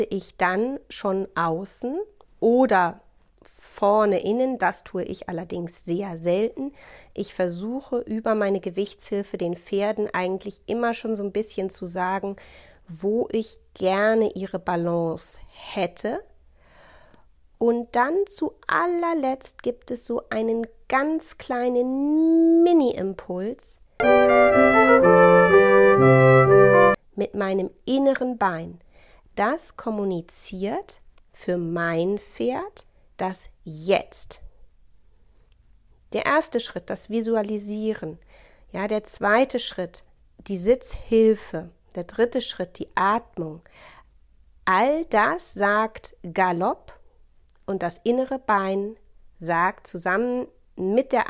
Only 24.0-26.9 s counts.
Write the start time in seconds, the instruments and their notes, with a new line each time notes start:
24.00 tuba B3, trombone G4, horn D5, trumpet G5
24.28 trumpet F5
24.51 tuba C4, trumpet E5
24.73 trombone A4, horn C5
24.87 trombone A#4
25.01 tuba F3, trombone A4, trumpet D5
25.48 tuba G3, trombone G4, horn B4
25.97 tuba C3, horn C5, trumpet E5
26.45 tuba G3, horn B4, trumpet D5
26.72 trombone F4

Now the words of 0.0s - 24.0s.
ich dann schon außen oder vorne innen. Das tue ich allerdings sehr selten. Ich versuche über meine Gewichtshilfe den Pferden eigentlich immer schon so ein bisschen zu sagen, wo ich gerne ihre Balance hätte. Und dann zu allerletzt gibt es so einen ganz kleinen Mini-Impuls